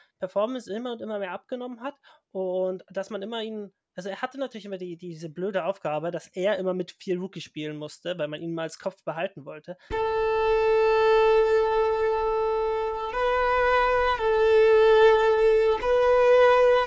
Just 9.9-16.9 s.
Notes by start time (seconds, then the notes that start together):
9.91 A4
13.12 B4
14.18 A4
15.81 B4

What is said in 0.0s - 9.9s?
Performance immer und immer mehr abgenommen hat und dass man immer ihn also er hatte natürlich immer die, diese blöde Aufgabe, dass er immer mit vier Rookie spielen musste, weil man ihn mal als Kopf behalten wollte.